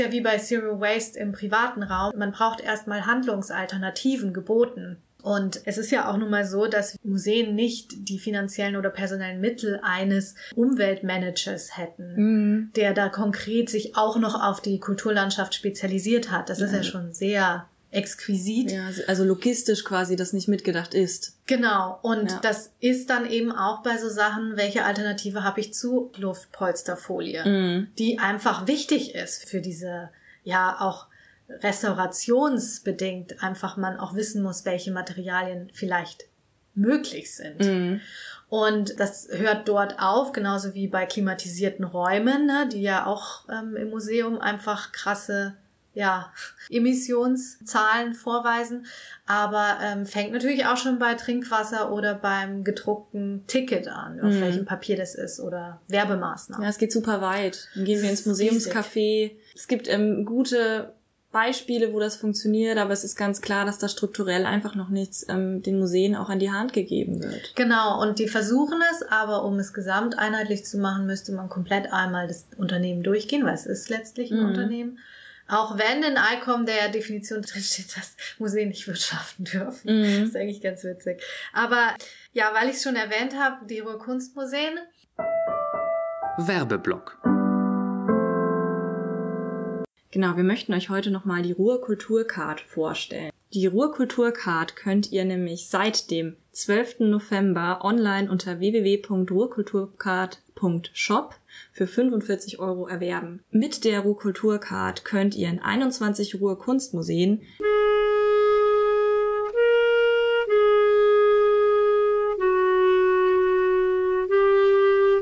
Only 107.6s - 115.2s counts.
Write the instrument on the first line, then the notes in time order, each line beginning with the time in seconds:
clarinet
107.60 G#4
109.53 A#4
110.47 G#4
112.37 F#4
114.28 G4